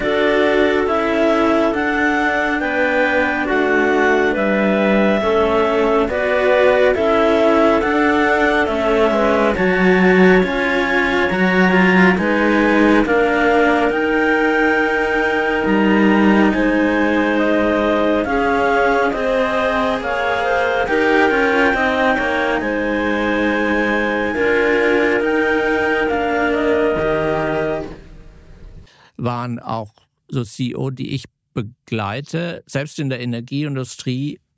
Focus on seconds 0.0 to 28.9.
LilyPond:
<<
  \new Staff \with { instrumentName = "clarinet" } { \time 4/4 \tempo 4 = 69 d''4 e''4 fis''4 g''4 | fis''4 e''2 d''4 | e''4 fis''4 e''4 a''4 | gis''4 ais''4 gis''4 f''4 |
g''2 ais''4 gis''4 | dis''4 f''4 dis''4 f''4 | g''2 gis''2~ | gis''4 g''4 f''8 dis''4. | }
  \new Staff \with { instrumentName = "clarinet" } { \time 4/4 a'2. b'4 | fis'4 b'4 a'4 b'4 | a'2~ a'8 b'8 cis''4~ | cis''2 b'4 ais'4~ |
ais'2. c''4~ | c''4 gis'4 c''4 cis''8 c''8 | ais'4 dis''8 cis''8 c''2 | ais'1 | }
  \new Staff \with { instrumentName = "cello" } { \time 4/4 fis'4 e'4 d'2~ | d'2 cis'4 fis'4 | e'4 d'4 cis'4 fis'4 | f'4 fis'8 f'8 dis'4 d'4 |
dis'1~ | dis'4 cis'4 gis'2 | g'8 f'8 dis'2. | f'4 dis'4 d'4 g'4 | }
  \new Staff \with { instrumentName = "cello" } { \time 4/4 d'4 cis'4 d'4 b4 | a4 g4 a4 b4 | cis'4 d'4 a8 gis8 fis4 | cis'4 fis4 gis4 ais4 |
dis'2 g4 gis4~ | gis4 cis'4 c'4 ais4 | dis'8 cis'8 c'8 ais8 gis2 | d'4 dis'4 ais4 dis4 | }
>>